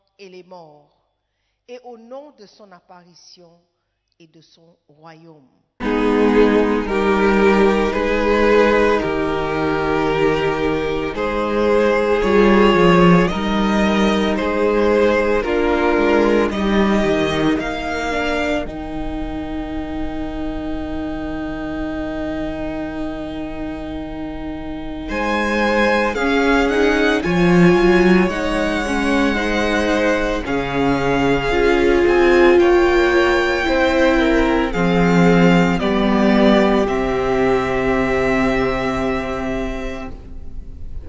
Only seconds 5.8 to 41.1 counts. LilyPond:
<<
  \new Staff \with { instrumentName = "violin" } { \time 4/4 \tempo 4 = 56 gis'4 ais'4 b'4 ais'4~ | ais'4 c''4 cis''4 dis''4 | c''4 ais'4 dis''4 f''4 | g''1~ |
g''2 gis''4 f''8 fis''8 | gis''4 fis''2 f''4~ | f''8 gis''8 g''2 f''4 | d''4 e''2. | }
  \new Staff \with { instrumentName = "violin" } { \time 4/4 dis'4 g'4 gis'4 g'4~ | g'4 gis'2 ais'4 | gis'4 f'4 g'4 ais'4~ | ais'1~ |
ais'2 c''4 gis'4 | cis''2 c''4 gis'4~ | gis'4 cis''4 c''8 ais'8 gis'4 | g'1 | }
  \new Staff \with { instrumentName = "viola" } { \time 4/4 b4 dis'2.~ | dis'2 f'4 dis'4~ | dis'4 d'4 dis'4. d'8 | dis'1~ |
dis'2. cis'8 dis'8 | f'4 dis'8 cis'8 dis'4 cis'4 | f'2 e'4 c'4 | b4 c'2. | }
  \new Staff \with { instrumentName = "cello" } { \time 4/4 gis4 g4 gis4 dis4~ | dis4 gis4 g8 f8 g4 | gis4 ais8 gis8 g8 dis8 ais4 | dis1~ |
dis2 gis4 cis'4 | f8 fis8 gis2 cis4 | cis'8 c'8 ais4 c'4 f4 | g4 c2. | }
>>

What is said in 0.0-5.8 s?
et les morts, et au nom de son apparition et de son royaume.